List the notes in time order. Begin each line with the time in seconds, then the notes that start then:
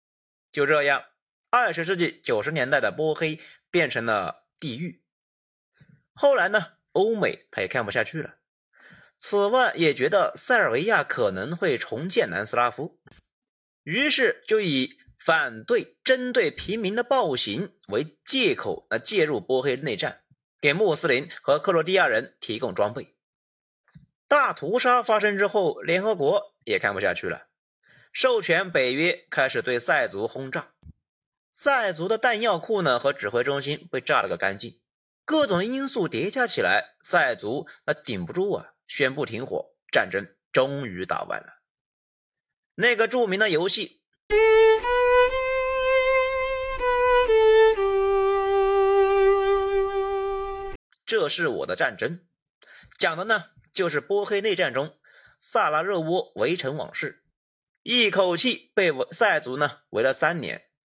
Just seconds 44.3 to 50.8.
44.30 A4
44.83 B4
45.29 C5
46.79 B4
47.27 A4
47.76 G4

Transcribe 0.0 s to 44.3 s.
就这样，二十世纪九十年代的波黑变成了地狱。后来呢，欧美他也看不下去了，此外也觉得塞尔维亚可能会重建南斯拉夫，于是就以反对针对平民的暴行为借口来介入波黑内战，给穆斯林和克罗地亚人提供装备。大屠杀发生之后，联合国也看不下去了，授权北约开始对塞族轰炸。塞族的弹药库呢和指挥中心被炸了个干净。各种因素叠加起来，塞族那顶不住啊，宣布停火，战争终于打完了。那个著名的游戏